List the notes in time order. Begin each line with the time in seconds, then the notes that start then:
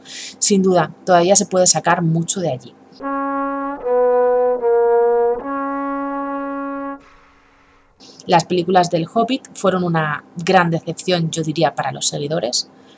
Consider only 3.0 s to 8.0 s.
3.00 C#4
3.81 B3
4.59 A#3
5.39 C#4